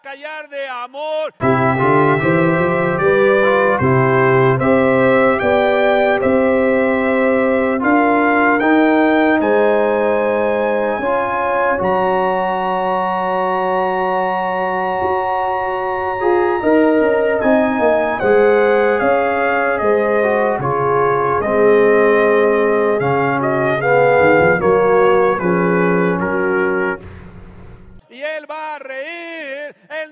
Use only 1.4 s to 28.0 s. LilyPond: <<
  \new Staff \with { instrumentName = "trumpet" } { \time 4/4 \tempo 4 = 75 e''2 d''4 c''4 | e''4 g''4 e''2 | f''4 g''4 gis''2~ | gis''4 ais''2.~ |
ais''1 | gis''4 fis''4 f''4 dis''4 | cis''4 dis''2 f''8 dis''8 | f''4 cis''4 b'4 ais'4 | }
  \new Staff \with { instrumentName = "horn" } { \time 4/4 g'4 c''4 b'4 g'4 | c''4 d''4 c''2 | ais'2 c''2 | cis''1~ |
cis''2. dis''4~ | dis''4 c''4 cis''4 c''4 | gis'2.~ gis'8 fis'8 | gis'4 fis'4 gis'4 fis'4 | }
  \new Staff \with { instrumentName = "trombone" } { \time 4/4 e'8 f'8 g'4. f'8 e'4 | g'1 | f'4 dis'2. | f'4 fis'2.~ |
fis'2~ fis'8 gis'8 ais'4 | dis'4 gis'2~ gis'8 fis'8 | f'4 c'2 cis'4 | b4 ais4 cis'2 | }
  \new Staff \with { instrumentName = "tuba" } { \time 4/4 c8 d8 e8 f8 g4 c4 | c'4 b4 c'2 | d'4 dis'4 gis2 | cis'4 fis2.~ |
fis4 fis'4. f'8 dis'8 cis'8 | c'8 ais8 gis4 cis'4 gis4 | cis4 gis2 cis4~ | cis8 dis16 f16 fis4 f4 fis4 | }
>>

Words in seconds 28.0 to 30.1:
y Él va a reír. Él